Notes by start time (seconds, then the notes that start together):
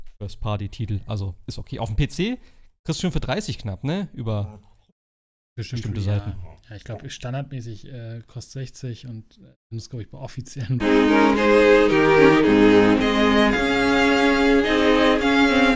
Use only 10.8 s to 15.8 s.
10.80 G#3 C4 D#4 G#4
11.08 C#4 A#4
11.35 D#4 G#4 C5
11.88 D#3 G4 A#4
12.19 C#4
12.30 D#4
12.43 G#2 C4 D#4 G#4
12.99 G#3 G#4 D#5
13.51 C#4 F5
13.58 C#4
14.63 C4 D#4 D#5
15.19 C#4 F5
15.49 C4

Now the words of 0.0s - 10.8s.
First-Party-Titel. Also ist okay. Auf dem PC kriegst du schon für 30 knapp, ne? Über bestimmte Seiten. Ja, ja ich glaube, standardmäßig äh, kostet 60 und äh, das glaube ich bei offiziellen